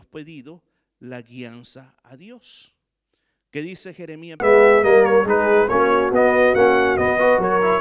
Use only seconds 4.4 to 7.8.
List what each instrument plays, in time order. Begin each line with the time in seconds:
4.40 tuba G#3, trombone B3, horn G#4, trumpet E5
4.82 tuba G3, trombone A#3, horn A#4, trumpet D#5
5.05 trumpet C#5
5.24 tuba G#3, trombone D#4, horn G#4, trumpet B4
5.68 tuba A#3, trombone C#4, horn F#4, trumpet C#5
6.11 tuba B3, trombone B3, trumpet D#5
6.54 tuba A#3, trombone C#4, trumpet F#5
6.97 tuba B3, trombone B3, trumpet D#5
7.18 trombone F#4, horn B4
7.38 tuba F#3, horn A#4, trumpet C#5
7.61 trombone E4